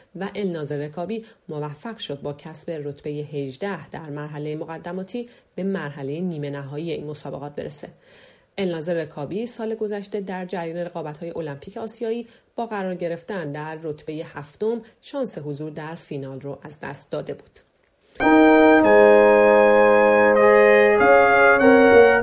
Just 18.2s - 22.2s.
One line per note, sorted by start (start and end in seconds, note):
18.20 20.38 D#4
18.20 18.82 D#4
18.20 18.82 A#4
18.20 18.82 G5
18.82 20.99 G#3
18.82 20.97 C5
18.82 20.35 G#5
20.35 21.60 G#4
20.35 20.97 D#5
20.97 21.60 C#4
20.97 22.20 C#5
20.97 21.59 F5
21.59 21.91 C4
21.59 22.22 A#4
21.59 22.21 F#5
21.93 22.22 A#3